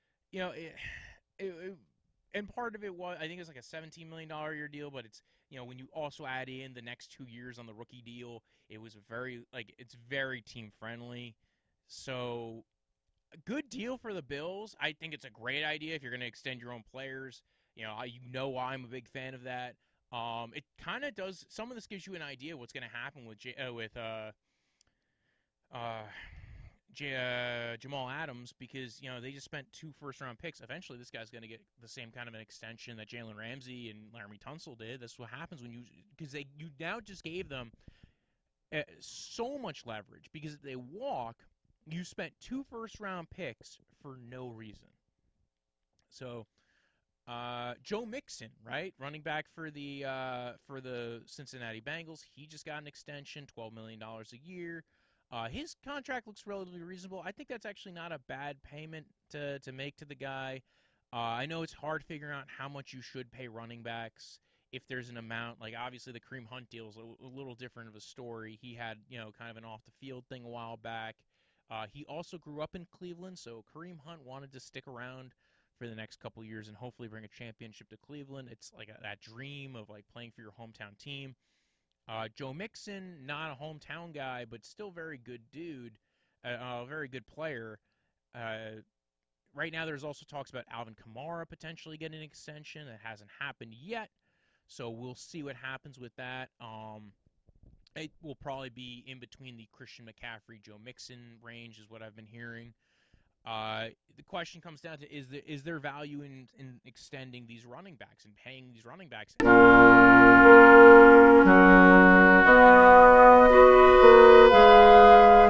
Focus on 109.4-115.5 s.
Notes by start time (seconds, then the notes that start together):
109.40 A#2 C#4 F4 A#4
110.43 A#3
111.44 F#3 F#4
112.44 B3 D#5
113.49 F#4 B4
114.01 A#3
114.49 G#3 G#4 F5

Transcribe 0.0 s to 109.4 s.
you know, it, it, it and part of it was I think it's like a seventeen million dollar year deal, but it's you know when you also add in the next two years on the rookie deal, it was very like it's very team friendly. So a good deal for the Bills. I think it's a great idea if you're going to extend your own players. You know, I, you know I'm a big fan of that. Um, it kind of does. Some of this gives you an idea what's going to happen with J, uh, with uh, uh, J- uh, Jamal Adams because you know they just spent two first round picks. Eventually, this guy's going to get the same kind of an extension that Jalen Ramsey and Laremy Tunsil did. That's what happens when you because they you now just gave them uh, so much leverage because if they walk, you spent two first round picks for no reason. So. Uh, Joe Mixon, right, running back for the uh, for the Cincinnati Bengals. He just got an extension, twelve million dollars a year. Uh, his contract looks relatively reasonable. I think that's actually not a bad payment to, to make to the guy. Uh, I know it's hard figuring out how much you should pay running backs if there's an amount. Like obviously the Kareem Hunt deal is a, a little different of a story. He had you know kind of an off the field thing a while back. Uh, he also grew up in Cleveland, so Kareem Hunt wanted to stick around for the next couple years and hopefully bring a championship to Cleveland. It's like a, that dream of like playing for your hometown team. Uh, Joe Mixon, not a hometown guy, but still very good dude, a very good player. Uh, right now, there's also talks about Alvin Kamara potentially getting an extension. That hasn't happened yet, so we'll see what happens with that. Um, it will probably be in between the Christian McCaffrey, Joe Mixon range, is what I've been hearing. Uh, the question comes down to is there is there value in in extending these running backs and paying these running backs?